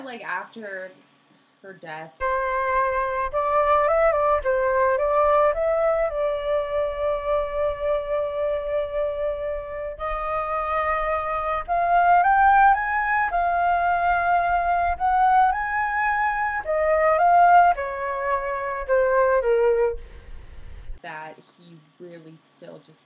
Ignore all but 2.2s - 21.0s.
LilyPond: \new Staff \with { instrumentName = "flute" } { \time 4/4 \tempo 4 = 108 c''2 d''4 e''8 d''8 | c''4 d''4 e''4 d''4~ | d''1~ | d''2 dis''2~ |
dis''4 f''4 g''4 gis''4 | f''2. fis''4 | gis''2 dis''4 f''4 | cis''2 c''4 ais'4 | }